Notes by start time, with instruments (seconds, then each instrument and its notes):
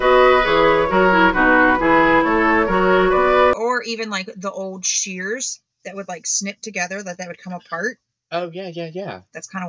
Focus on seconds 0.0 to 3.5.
0.00 bassoon B3, clarinet F#4, oboe B4, flute D#5
0.43 bassoon E3, clarinet G#4, flute C#5
0.88 bassoon F#3, clarinet F#4, oboe A#4
1.10 clarinet E4
1.32 bassoon B2, clarinet D#4, oboe F#4, flute B4
1.79 bassoon E3, clarinet E4, oboe G#4
2.23 bassoon A3, oboe A4, flute C#5
2.66 bassoon F#3, clarinet F#4, oboe A#4
3.09 bassoon B3, oboe B4, flute D5